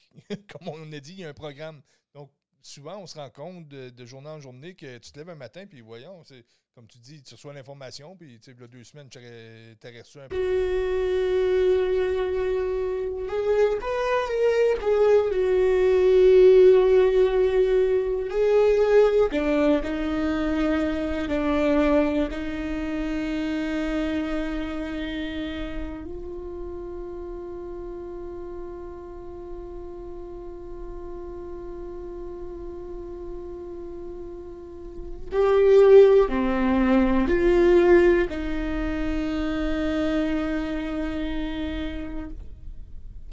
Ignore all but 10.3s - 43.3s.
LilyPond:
\new Staff \with { instrumentName = "viola" } { \time 4/4 \tempo 4 = 60 fis'2. gis'8 b'8 | ais'8 gis'8 fis'2. | gis'4 d'8 dis'4. d'4 | dis'2.~ dis'8. f'16~ |
f'1~ | f'1~ | f'4 g'4 c'4 f'4 | dis'1 | }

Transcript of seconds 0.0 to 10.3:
Comme on a dit, il y a un programme. Donc, souvent, on se rend compte de, journée en journée que tu te lèves un matin, puis voyons, c'est comme tu dis, tu reçois l'information, puis tu sais, deux semaines, tu aurais reçu un